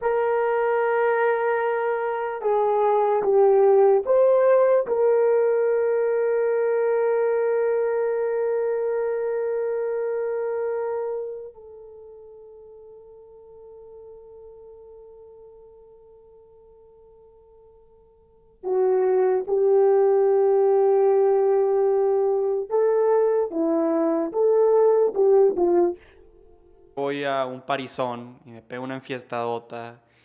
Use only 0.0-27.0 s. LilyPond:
\new Staff \with { instrumentName = "horn" } { \time 4/4 \tempo 4 = 74 ais'2. gis'4 | g'4 c''4 ais'2~ | ais'1~ | ais'2~ ais'16 a'4.~ a'16~ |
a'1~ | a'2. fis'4 | g'1 | a'4 e'4 a'4 g'8 f'8 | }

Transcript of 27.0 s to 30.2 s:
voy a un parizón y me pego una enfiestadota